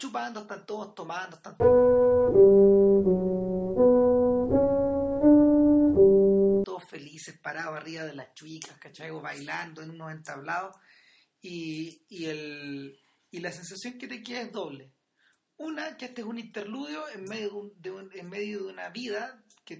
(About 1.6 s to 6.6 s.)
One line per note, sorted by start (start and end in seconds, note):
1.60 2.32 B3
2.33 3.04 G3
3.04 3.76 F#3
3.76 4.48 B3
4.50 5.21 C#4
5.21 5.93 D4
5.95 6.64 G3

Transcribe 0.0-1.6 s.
chupando, están todos tomando, están